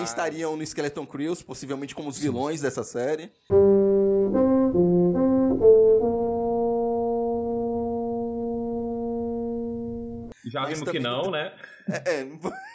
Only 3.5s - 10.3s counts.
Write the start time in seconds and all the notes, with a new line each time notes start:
3.50 G3
4.33 C4
4.73 F3
5.14 C4
5.60 A3
5.99 A#3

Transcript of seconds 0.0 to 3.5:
estariam no Skeleton Crews, possivelmente como os vilões dessa série.